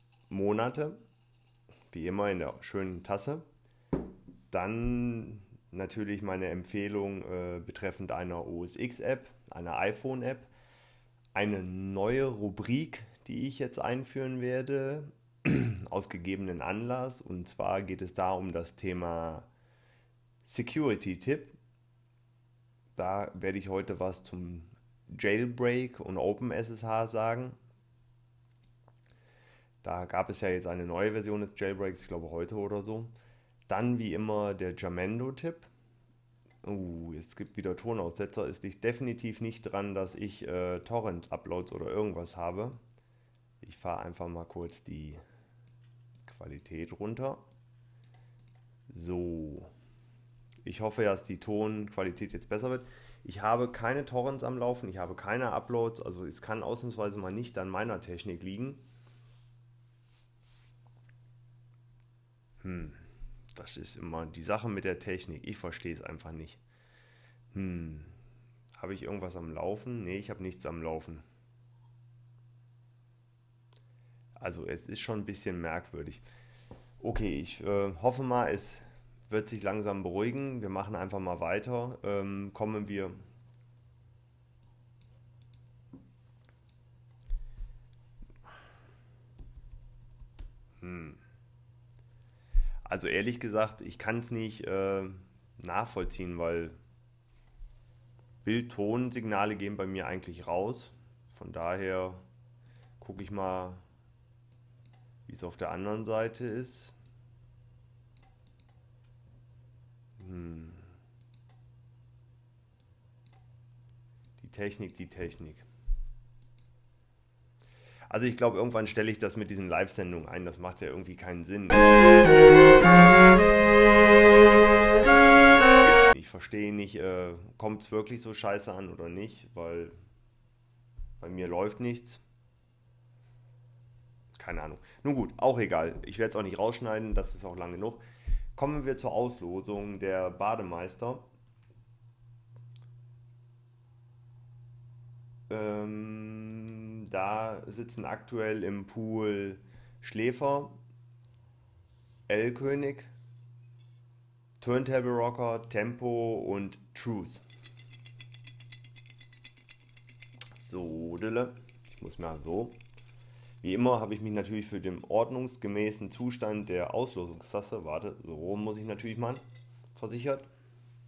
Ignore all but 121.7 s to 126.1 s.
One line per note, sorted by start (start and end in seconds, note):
121.70 122.24 G#3
121.70 121.98 D#4
121.70 122.27 C5
121.70 122.25 G#5
121.98 122.24 F4
122.24 122.80 D#3
122.24 122.80 F#4
122.24 122.54 A#4
122.24 122.81 F#5
122.54 122.82 C5
122.81 123.09 F3
122.81 125.59 G#4
122.81 123.39 C#5
122.81 123.37 F5
123.09 123.36 F#3
123.36 125.03 G#3
123.36 125.05 C5
123.36 125.04 D#5
125.04 125.58 C#4
125.04 126.13 C#5
125.04 125.59 F5
125.58 125.86 C4
125.58 126.13 A#4
125.58 126.13 F#5
125.89 126.13 A#3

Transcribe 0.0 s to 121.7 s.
Monate. Wie immer in der schönen Tasse. Dann natürlich meine Empfehlung äh, betreffend einer OS X-App, einer iPhone-App. Eine neue Rubrik, die ich jetzt einführen werde, aus gegebenen Anlass. Und zwar geht es da um das Thema Security-Tipp. Da werde ich heute was zum Jailbreak und OpenSSH sagen. Da gab es ja jetzt eine neue Version des Jailbreaks, ich glaube heute oder so. Dann wie immer der Jamendo-Tipp. Uh, es gibt wieder Tonaussetzer. Es liegt definitiv nicht dran, dass ich äh, Torrents-Uploads oder irgendwas habe. Ich fahre einfach mal kurz die Qualität runter. So. Ich hoffe, dass die Tonqualität jetzt besser wird. Ich habe keine Torrents am Laufen, ich habe keine Uploads, also es kann ausnahmsweise mal nicht an meiner Technik liegen. Hm, das ist immer die Sache mit der Technik. Ich verstehe es einfach nicht. Hm, habe ich irgendwas am Laufen? Ne, ich habe nichts am Laufen. Also es ist schon ein bisschen merkwürdig. Okay, ich äh, hoffe mal, es wird sich langsam beruhigen. Wir machen einfach mal weiter. Ähm, kommen wir hm. Also ehrlich gesagt, ich kann es nicht äh, nachvollziehen, weil Bild-Ton-Signale gehen bei mir eigentlich raus. Von daher gucke ich mal, wie es auf der anderen Seite ist. Hm. Die Technik, die Technik. Also ich glaube, irgendwann stelle ich das mit diesen Live-Sendungen ein. Das macht ja irgendwie keinen Sinn.